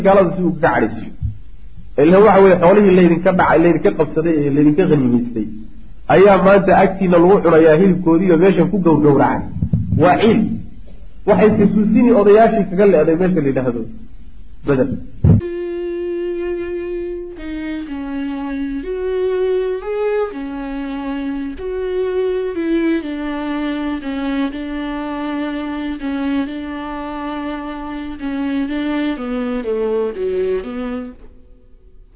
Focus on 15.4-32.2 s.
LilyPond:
\new Staff \with { instrumentName = "viola" } { \time 4/4 \tempo 4 = 122 f'1 | dis'4 cis'2 fis'4~ | fis'4 gis'4 cis'2~ | cis'8 fis'2 e'4 d'8~ |
d'4. cis'4 d'4.~ | d'4. cis'4 d'4.~ | d'2 cis'4 d'4 | b4 a4 fis4 b4 | }